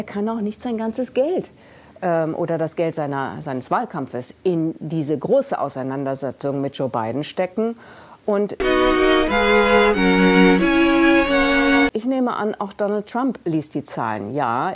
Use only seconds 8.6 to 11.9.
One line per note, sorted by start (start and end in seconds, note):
8.60 8.94 B3
8.60 9.28 D#4
8.60 9.26 F#4
8.60 9.29 D#5
8.94 9.27 A#3
9.26 9.95 G#3
9.26 9.95 G#4
9.26 9.92 B4
9.26 9.93 F5
9.93 10.61 F#3
9.93 10.59 C#4
9.93 10.58 A#4
9.93 10.59 F#5
10.58 11.26 C#4
10.58 11.25 E4
10.58 11.89 C#5
10.58 11.27 G#5
11.25 11.89 A#3
11.25 11.89 C#4
11.25 11.89 F#5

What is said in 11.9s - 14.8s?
ich nehme an, auch Donald Trump liest die Zahlen. Ja,